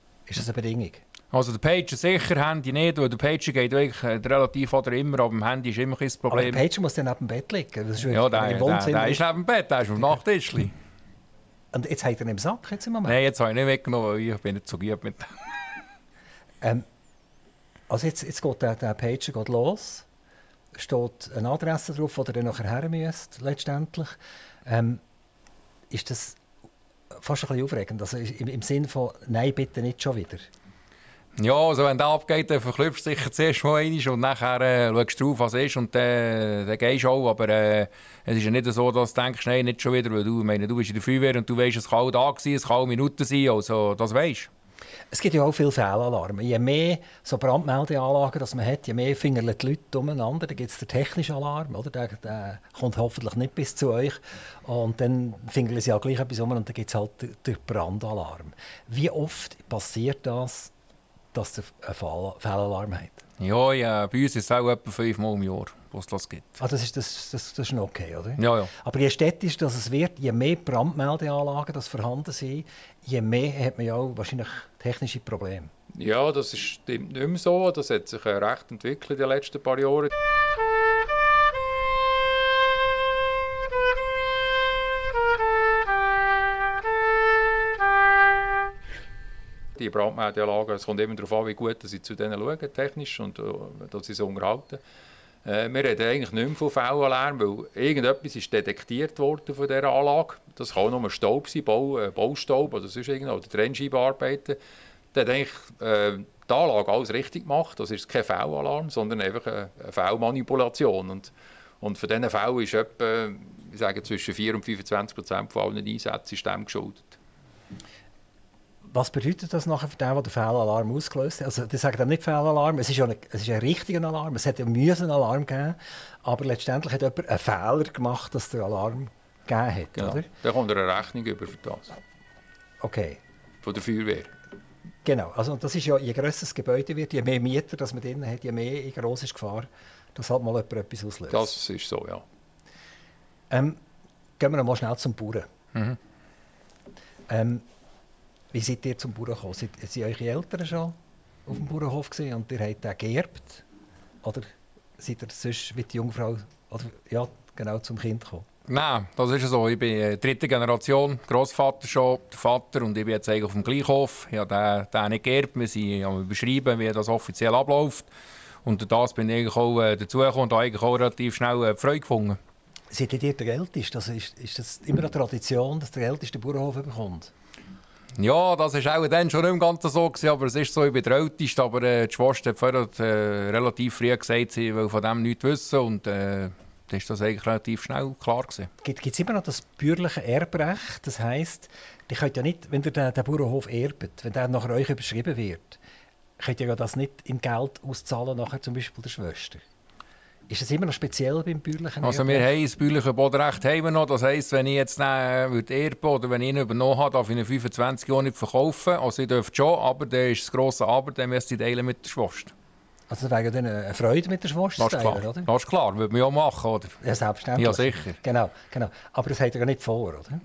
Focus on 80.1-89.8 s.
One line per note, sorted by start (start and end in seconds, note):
80.10 80.57 D5
80.57 81.05 A4
81.08 81.53 D5
81.53 83.69 C5
83.71 83.95 B4
83.95 85.13 C5
85.13 85.37 A#4
85.38 85.86 A4
85.86 86.82 G4
86.83 87.78 A4
87.78 88.74 G4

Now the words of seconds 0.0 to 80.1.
Ist das eine Bedingung? Also der Pager sicher, Handy nicht, weil der Pager geht wirklich äh, relativ oder immer, aber im Handy ist immer ein Problem. Aber der Pager muss dann neben dem Bett liegen. Das ist ja, der, der, der, ist neben dem Bett, der ist auf dem Nachttisch. Und jetzt hat er ihn im Sack jetzt im Moment? Nein, jetzt habe ich nicht weggenommen, weil ich bin nicht so gut mit ähm, also jetzt, jetzt geht der, der Pager geht los, steht eine Adresse drauf, wo ihr dann nachher her müsst, letztendlich. Ähm, ist das fast ein bisschen aufregend? Also im, im Sinne von, nein, bitte nicht schon wieder? Ja, also wenn der abgeht, dann verklüpfst du sicher zuerst mal einmal und nachher äh, schaust du drauf, was ist und dann, dann gehst du auch. Aber äh, es ist ja nicht so, dass du denkst, nein, nicht schon wieder, weil du, meine, du bist in der Feuerwehr und du weißt, es kann da sein, es kann Minuten sein, also das weißt. Es gibt ja auch viele Fehlalarme. Je mehr so Brandmeldeanlagen man hat, je mehr fingern die Leute umeinander. Dann gibt es den technischen Alarm, oder? Der, der, kommt hoffentlich nicht bis zu euch. Und dann fingern sie auch gleich etwas um und dann gibt es halt den Brandalarm. Wie oft passiert das, dass ihr einen Fehlalarm hat? Ja, ja, bei uns ist es auch etwa fünfmal im Jahr was das gibt. Ah, das, ist, das, das, das ist okay, oder? Ja, ja. Aber je städtisch das es wird, je mehr Brandmeldeanlagen das vorhanden sind, je mehr hat man ja auch wahrscheinlich technische Probleme. Ja, das stimmt nicht mehr so. Das hat sich äh, recht entwickelt in den letzten paar Jahren.